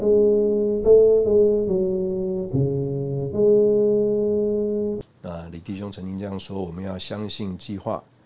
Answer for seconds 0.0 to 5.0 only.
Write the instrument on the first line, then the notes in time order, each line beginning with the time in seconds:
tuba
0.00 G#3
0.84 A3
1.25 G#3
1.67 F#3
2.53 C#3
3.32 G#3